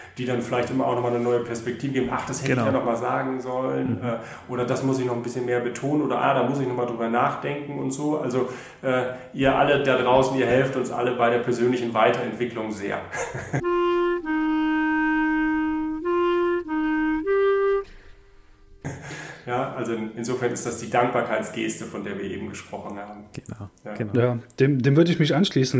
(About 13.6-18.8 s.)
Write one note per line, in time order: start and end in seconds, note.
13.60 14.21 F4
14.22 16.01 D#4
16.01 16.62 F4
16.64 17.23 D#4
17.23 17.83 G4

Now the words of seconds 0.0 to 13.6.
die dann vielleicht immer auch nochmal eine neue Perspektive geben. Ach, das hätte genau. ich ja nochmal sagen sollen. Mhm. Oder das muss ich noch ein bisschen mehr betonen. Oder ah, da muss ich nochmal drüber nachdenken und so. Also äh, ihr alle da draußen, ihr helft uns alle bei der persönlichen Weiterentwicklung sehr.